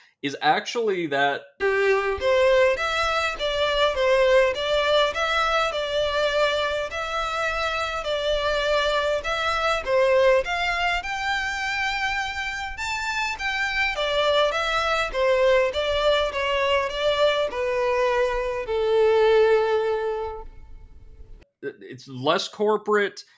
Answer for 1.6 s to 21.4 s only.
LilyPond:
\new Staff \with { instrumentName = "violin" } { \time 4/4 \tempo 4 = 102 g'4 c''4 e''4 d''4 | c''4 d''4 e''4 d''4~ | d''4 e''2 d''4~ | d''4 e''4 c''4 f''4 |
g''2. a''4 | g''4 d''4 e''4 c''4 | d''4 cis''4 d''4 b'4~ | b'4 a'2. | }